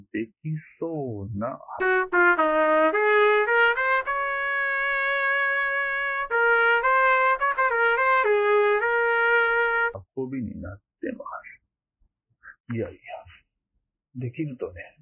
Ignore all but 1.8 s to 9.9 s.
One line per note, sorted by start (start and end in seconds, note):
1.80 2.08 F#4
2.12 2.37 F4
2.37 2.92 D#4
2.92 3.46 G#4
3.46 3.74 A#4
3.75 4.04 C5
4.06 6.30 C#5
6.30 6.82 A#4
6.82 7.38 C5
7.39 7.53 C#5
7.57 7.70 C5
7.70 7.97 A#4
7.97 8.24 C5
8.24 8.80 G#4
8.80 9.92 A#4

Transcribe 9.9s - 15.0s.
運びになってます。いやいや。できるとね、